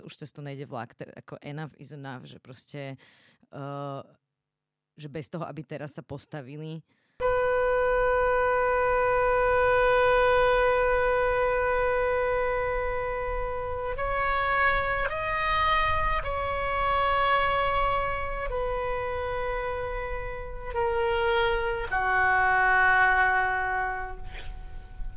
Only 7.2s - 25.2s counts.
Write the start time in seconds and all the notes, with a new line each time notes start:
7.20 B4
13.96 C#5
15.09 D#5
16.23 C#5
18.50 B4
20.73 A#4
21.91 F#4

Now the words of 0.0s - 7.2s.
už cez to nejde vlak, ako enough is enough, že proste uh, že bez toho, aby teraz sa postavili